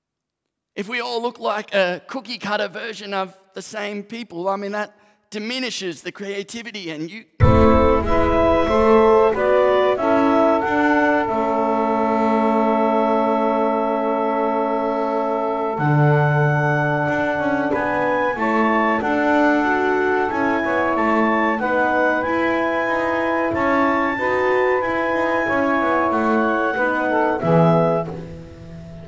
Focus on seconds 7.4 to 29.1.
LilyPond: <<
  \new Staff \with { instrumentName = "clarinet" } { \time 4/4 \tempo 4 = 93 a'4 e''2 d''4 | e''4 fis''4 e''2~ | e''1~ | e''4 fis''2. |
gis''4 a''4 fis''2 | gis''4 a''4 fis''4 gis''4~ | gis''4 a''2 gis''4~ | gis''4 fis''2 e''4 | }
  \new Staff \with { instrumentName = "saxophone" } { \time 4/4 e'4 b'4 c''4 b'4 | a'1~ | a'1~ | a'1 |
b'4 cis''4 a'2~ | a'8 cis''4. b'2~ | b'4 cis''4 b'2 | cis''2 b'8 a'8 gis'4 | }
  \new Staff \with { instrumentName = "horn" } { \time 4/4 c'4 e'4 a'4 fis'4 | e'4 d'4 cis'2~ | cis'1~ | cis'4 d'2.~ |
d'4 e'4 d'4 fis'4 | e'2 dis'4 e'4~ | e'2 fis'4 e'4~ | e'2 dis'4 b4 | }
  \new Staff \with { instrumentName = "double bass" } { \time 4/4 a4 gis4 a4 b4 | cis'4 d'4 a2~ | a1~ | a4 d2 d'8 cis'8 |
b4 a4 d'2 | cis'8 b8 a4 b4 e'4 | dis'4 cis'4 dis'4 e'8 dis'8 | cis'8 b8 a4 b4 e4 | }
>>